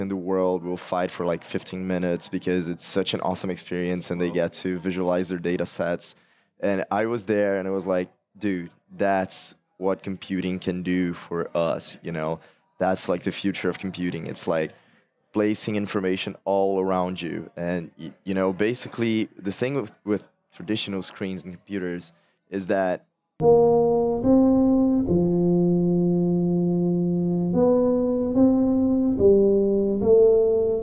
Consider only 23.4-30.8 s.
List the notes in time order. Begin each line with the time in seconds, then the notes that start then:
23.40 A#3
24.23 C4
25.08 F3
27.53 B3
28.34 C4
29.18 G3
30.01 A3